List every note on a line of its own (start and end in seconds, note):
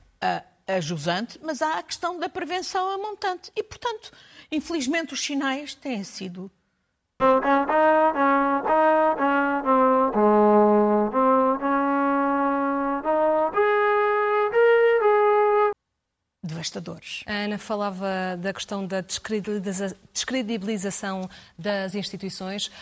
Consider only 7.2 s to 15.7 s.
7.20 7.42 C4
7.43 7.67 C#4
7.69 8.14 D#4
8.14 8.63 C#4
8.68 9.16 D#4
9.18 9.63 C#4
9.63 10.12 C4
10.14 11.11 G#3
11.11 11.59 C4
11.59 13.03 C#4
13.03 13.52 D#4
13.54 14.51 G#4
14.51 15.00 A#4
15.00 15.73 G#4